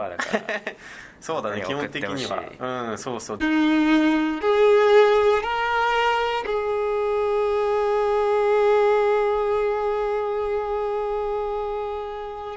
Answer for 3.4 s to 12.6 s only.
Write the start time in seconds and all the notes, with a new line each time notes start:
3.40 D#4
4.41 G#4
5.42 A#4
6.46 G#4